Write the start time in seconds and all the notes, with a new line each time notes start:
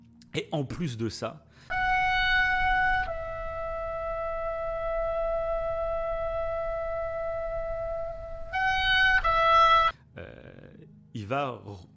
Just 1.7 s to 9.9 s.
1.70 F#5
3.07 E5
8.52 F#5
9.23 E5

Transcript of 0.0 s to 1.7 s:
Et en plus de ça,